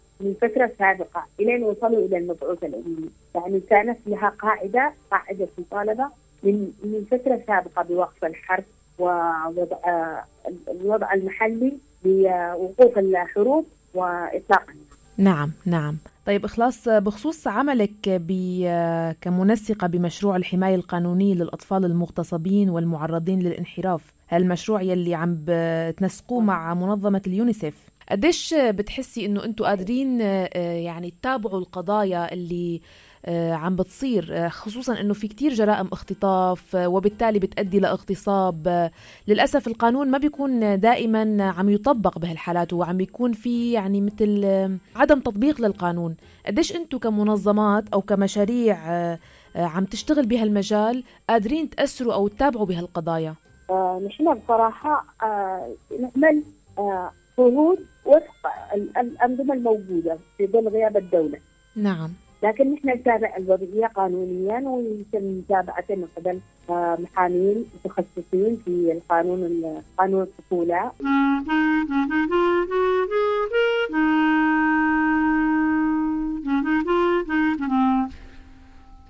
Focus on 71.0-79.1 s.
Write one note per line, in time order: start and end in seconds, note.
71.00 71.41 C#4
71.45 71.86 D#4
71.86 72.06 C#4
72.07 72.27 D#4
72.28 72.67 F4
72.67 73.07 F#4
73.07 73.48 G#4
73.50 73.89 A#4
73.89 76.42 D#4
76.42 76.62 C#4
76.62 76.82 D#4
76.84 77.25 F4
77.25 77.56 D#4
77.58 77.67 C#4
77.67 78.08 C4